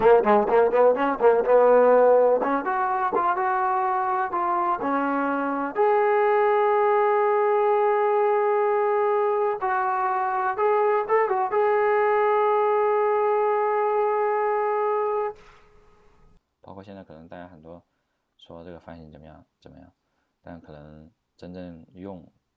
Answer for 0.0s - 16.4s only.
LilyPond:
\new Staff \with { instrumentName = "trombone" } { \time 4/4 \tempo 4 = 125 ais8 gis8 ais8 b8 cis'8 ais8 b4~ | b4 cis'8 fis'4 f'8 fis'4~ | fis'4 f'4 cis'2 | gis'1~ |
gis'1 | fis'2 gis'4 a'8 fis'8 | gis'1~ | gis'1 | }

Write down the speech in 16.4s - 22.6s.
包括现在可能大家很多说这个发型怎么样怎么样，但可能真正用